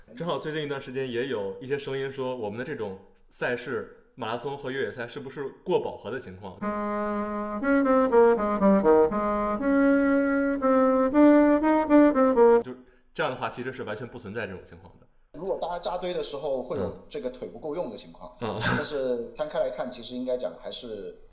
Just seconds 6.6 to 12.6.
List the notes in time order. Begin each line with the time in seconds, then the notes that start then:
6.61 G#3
7.61 C#4
7.84 C4
8.10 A#3
8.36 G#3
8.59 G3
8.82 D#3
9.10 G#3
9.58 C#4
10.60 C4
11.12 D4
11.61 D#4
11.88 D4
12.13 C4
12.34 A#3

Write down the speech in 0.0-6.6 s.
正好最近一段时间也有一些声音说，我们的这种赛事马拉松和越野赛是不是过饱和的情况？